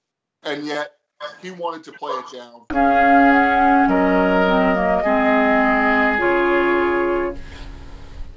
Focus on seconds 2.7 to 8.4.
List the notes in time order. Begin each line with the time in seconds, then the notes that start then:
2.70 C#4 G#4 F5
3.30 F#5
3.87 F#3 A#4 D#5
4.47 C4
4.74 A#3
5.03 G#3 C4 G#4
6.18 C#3 F4 C#5